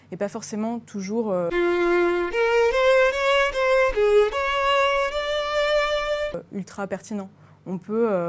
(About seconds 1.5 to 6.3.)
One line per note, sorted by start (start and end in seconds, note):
1.51 2.31 F4
2.31 2.71 A#4
2.71 3.11 C5
3.11 3.51 C#5
3.52 3.93 C5
3.95 4.32 G#4
4.32 5.11 C#5
5.11 6.31 D5